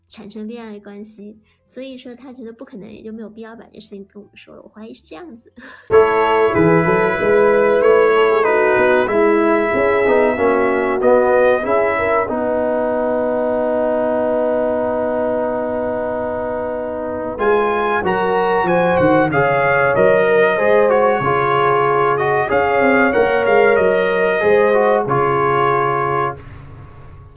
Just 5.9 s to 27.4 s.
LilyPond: <<
  \new Staff \with { instrumentName = "trumpet" } { \time 4/4 \tempo 4 = 94 cis''4 b'2 cis''4 | b'4 e''2. | dis''4 e''4 fis''2~ | fis''1~ |
fis''2 gis''4 ais''4 | gis''8 fis''8 f''4 dis''4. cis''8~ | cis''4. dis''8 f''4 fis''8 f''8 | dis''2 cis''2 | }
  \new Staff \with { instrumentName = "horn" } { \time 4/4 a'4 gis'8 a'8 b'4. a'16 gis'16 | fis'4 e'4 gis'4 fis'4~ | fis'4 gis'8 ais'8 b'2~ | b'1~ |
b'2. ais'4 | c''4 cis''4. ais'8 c''4 | gis'2 cis''2~ | cis''4 c''4 gis'2 | }
  \new Staff \with { instrumentName = "trombone" } { \time 4/4 e'1 | dis'4 e'4. dis'8 cis'4 | b4 e'4 dis'2~ | dis'1~ |
dis'2 f'4 fis'4~ | fis'4 gis'4 ais'4 gis'8 fis'8 | f'4. fis'8 gis'4 ais'4~ | ais'4 gis'8 fis'8 f'2 | }
  \new Staff \with { instrumentName = "tuba" } { \time 4/4 a4 e8 fis8 gis4 a4~ | a8 b8 gis4 cis'8 b8 ais4 | b4 cis'4 b2~ | b1~ |
b2 gis4 fis4 | f8 dis8 cis4 fis4 gis4 | cis2 cis'8 c'8 ais8 gis8 | fis4 gis4 cis2 | }
>>